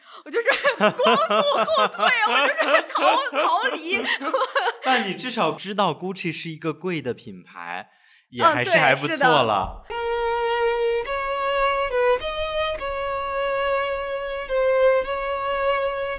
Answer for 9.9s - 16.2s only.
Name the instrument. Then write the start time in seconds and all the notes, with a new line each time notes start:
violin
9.90 A#4
11.05 C#5
11.90 B4
12.20 D#5
12.79 C#5
14.48 C5
15.04 C#5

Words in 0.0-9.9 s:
我就是 光速后退，我就是 逃逃离。但你至少知道 Gucci 是一个贵的品牌，也还是还不错了。